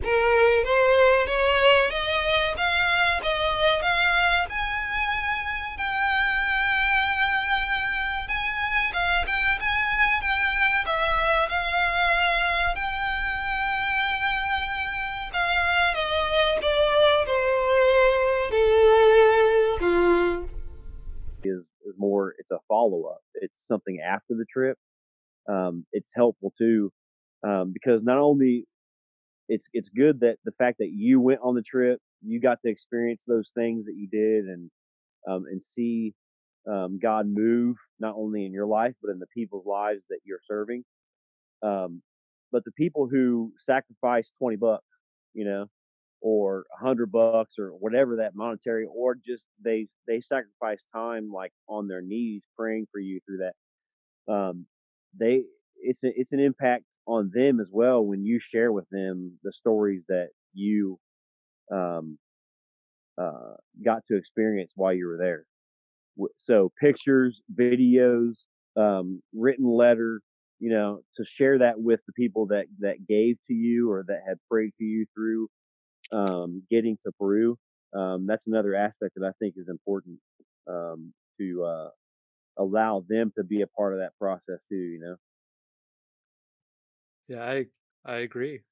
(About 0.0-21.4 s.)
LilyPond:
\new Staff \with { instrumentName = "violin" } { \time 4/4 \tempo 4 = 94 ais'4 c''4 cis''4 dis''4 | f''4 dis''4 f''4 gis''4~ | gis''4 g''2.~ | g''4 gis''4 f''8 g''8 gis''4 |
g''4 e''4 f''2 | g''1 | f''4 dis''4 d''4 c''4~ | c''4 a'2 f'4 | }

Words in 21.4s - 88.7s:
is, is more, it's a follow up. It's something after the trip. Um, it's helpful too, um, because not only it's, it's good that the fact that you went on the trip, you got to experience those things that you did and, um, and see, um, God move not only in your life, but in the people's lives that you're serving. Um, but the people who sacrifice 20 bucks, you know, or a hundred bucks or whatever that monetary, or just they, they sacrifice time like on their knees praying for you through that. Um, they, it's a, it's an impact on them as well when you share with them the stories that you, um, uh, got to experience while you were there. So pictures, videos, um, written letter, you know, to share that with the people that, that gave to you or that had prayed for you through, um, getting to Peru. Um, that's another aspect that I think is important, um, to, uh, allow them to be a part of that process too, you know? Yeah, I, I agree.